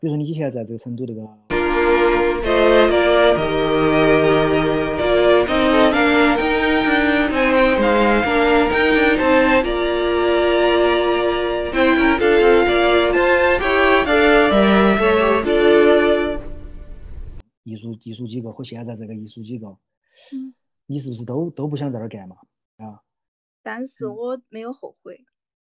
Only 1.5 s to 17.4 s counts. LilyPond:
<<
  \new Staff \with { instrumentName = "violin" } { \time 4/4 \tempo 4 = 129 ais'2 dis''4 d''4 | dis''2.~ dis''8 d''8~ | d''8 dis''4 f''4 g''4.~ | g''8 gis''8 g''8 f''2 g''8~ |
g''8 a''4 ais''2~ ais''8~ | ais''2 g''4 f''4~ | f''4 a''4 g''4 f''4 | e''2 d''2 | }
  \new Staff \with { instrumentName = "violin" } { \time 4/4 f'2 c''4 ais'4~ | ais'1~ | ais'4 a'8 ais'2~ ais'8~ | ais'8 c''2 ais'4.~ |
ais'8 c''4 d''2~ d''8~ | d''2 c''8 ais'8 a'4 | d''4 c''4 cis''4 d''4~ | d''4 cis''4 a'2 | }
  \new Staff \with { instrumentName = "viola" } { \time 4/4 d'2 f'2 | g'2.~ g'8 f'8~ | f'8 dis'4 d'4 dis'4.~ | dis'2~ dis'8 d'4 dis'8~ |
dis'4. f'2~ f'8~ | f'2 e'4 f'4~ | f'2 g'4 a'4 | ais'4 a'8 g'8 f'2 | }
  \new Staff \with { instrumentName = "cello" } { \time 4/4 ais2 a4 ais4 | dis2.~ dis8 ais8~ | ais8 c'4 ais4 dis'4 d'8~ | d'8 c'4 gis4 ais4 dis'8 |
d'8 c'4 ais2~ ais8~ | ais2 c'8 cis'8 d'8 c'8 | ais4 f'4 e'4 d'4 | g4 a4 d'2 | }
>>